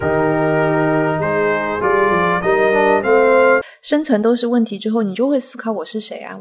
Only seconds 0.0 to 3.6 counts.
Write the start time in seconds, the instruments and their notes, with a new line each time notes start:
0.00 tuba D#3, trombone D#4, horn G4, trumpet A#4
1.18 tuba G#3, horn G#4, trumpet C5
1.80 tuba G3, trombone F4, trumpet D5
2.10 tuba F3
2.41 tuba G3, trombone D#4, horn A#4, trumpet D#5
2.72 trombone D4
3.02 tuba A3, trombone C4, horn C5, trumpet F5